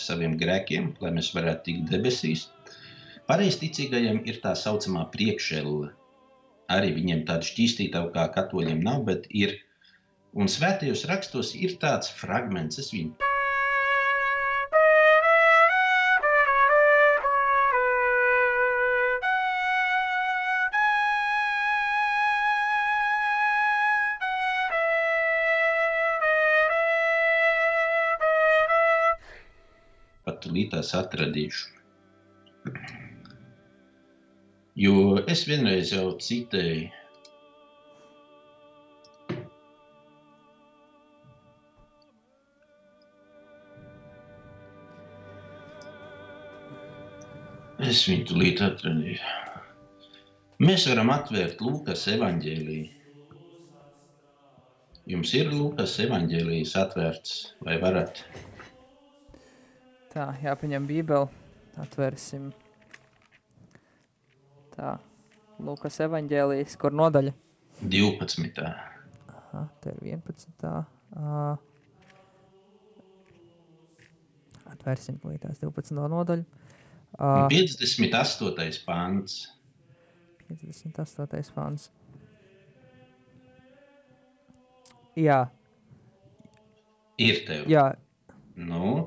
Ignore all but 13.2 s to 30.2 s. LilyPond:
\new Staff \with { instrumentName = "trumpet" } { \time 4/4 \tempo 4 = 120 cis''2. dis''4 | e''4 fis''4 d''8 cis''8 d''4 | cis''4 b'2. | fis''2. gis''4~ |
gis''1~ | gis''2 fis''4 e''4~ | e''2 dis''4 e''4~ | e''2 dis''4 e''4 | }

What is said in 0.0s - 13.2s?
saviem grēkiem, lai mēs varētu tikt debesīs. Pareizticīgajiem ir tā saucamā priekšēlule. Arī viņiem tāda šķīstītāja kā katoļiem nav, bet ir. Un svētajos rakstos ir tāds fragments, es viņu